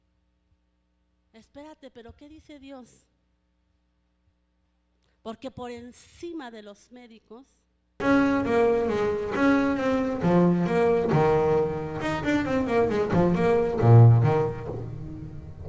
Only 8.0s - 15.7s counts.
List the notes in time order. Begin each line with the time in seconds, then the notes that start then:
8.00 C#4
8.45 A#3
8.88 G#3
9.35 C#4
9.77 C4
10.22 F3
10.66 A#3
11.12 D#3
12.01 D#4
12.24 D4
12.45 C4
12.67 A#3
12.89 G#3
13.13 F3
13.35 A#3
13.80 A#2
14.23 D#3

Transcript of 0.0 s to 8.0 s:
Espérate, pero ¿qué dice Dios? Porque por encima de los médicos